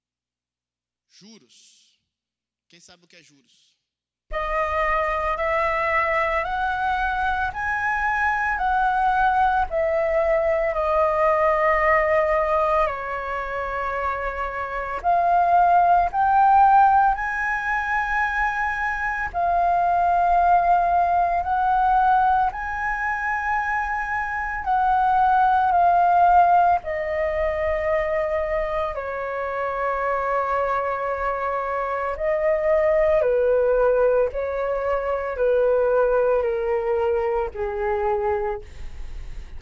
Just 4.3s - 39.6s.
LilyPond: \new Staff \with { instrumentName = "flute" } { \time 4/4 \tempo 4 = 56 dis''4 e''4 fis''4 gis''4 | fis''4 e''4 dis''2 | cis''2 f''4 g''4 | gis''2 f''2 |
fis''4 gis''2 fis''4 | f''4 dis''2 cis''4~ | cis''2 dis''4 b'4 | cis''4 b'4 ais'4 gis'4 | }